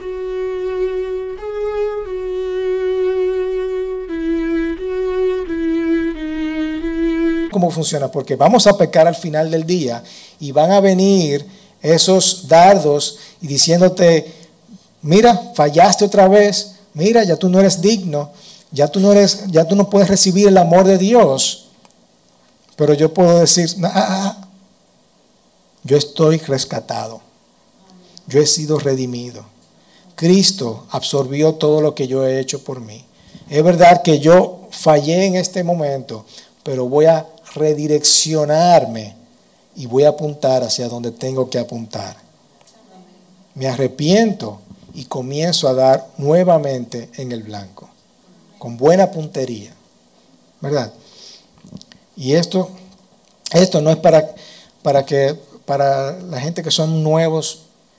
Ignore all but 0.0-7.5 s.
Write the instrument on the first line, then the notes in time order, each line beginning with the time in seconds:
viola
0.00 F#4
1.38 G#4
2.05 F#4
4.08 E4
4.77 F#4
5.46 E4
6.15 D#4
6.81 E4